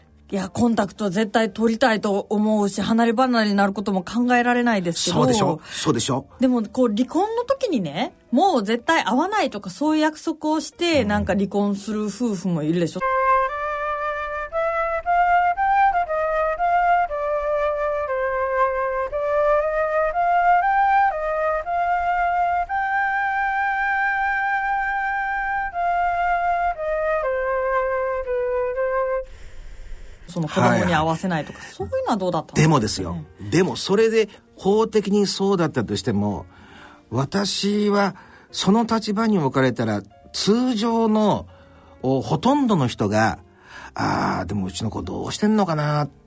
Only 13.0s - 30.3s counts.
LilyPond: \new Staff \with { instrumentName = "flute" } { \time 4/4 \tempo 4 = 118 c''4 d''2 e''4 | f''4 g''8. f''16 dis''4 f''4 | d''2 c''2 | d''4 dis''4 f''4 g''4 |
dis''4 f''2 g''4~ | g''1~ | g''4 f''2 dis''4 | c''2 b'4 c''4 | }